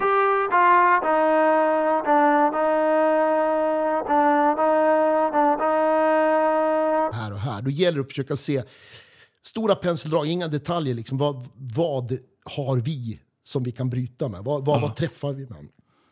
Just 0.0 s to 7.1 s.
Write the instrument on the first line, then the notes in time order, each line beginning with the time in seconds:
trombone
0.00 G4
0.51 F4
1.02 D#4
2.04 D4
2.52 D#4
4.07 D4
4.56 D#4
5.32 D4
5.59 D#4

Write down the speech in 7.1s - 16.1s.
här och här, då gäller det att försöka se stora penseldrag, inga detaljer. Liksom, vad, vad har vi som vi kan bryta med? Vad, vad, vad träffar vi med?